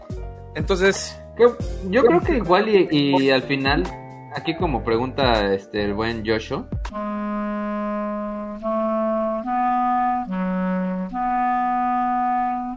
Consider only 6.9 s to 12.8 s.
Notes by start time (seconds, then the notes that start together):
6.90 G#3
8.61 A3
9.43 B3
10.25 F#3
11.11 B3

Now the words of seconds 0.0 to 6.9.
Entonces, Yo creo que igual y, y al final, aquí como pregunta este el buen Joshua,